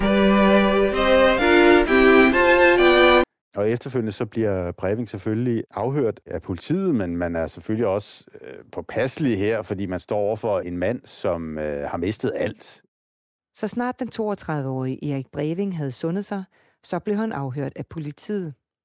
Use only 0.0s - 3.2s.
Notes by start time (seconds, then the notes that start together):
0.00 G3 G4 B4 D5
0.91 C4 C5 D#5
1.37 D4 F4 A#4 F5
1.85 C4 E4 G4 G5
2.32 F4 C5 A5
2.77 B3 D5 G5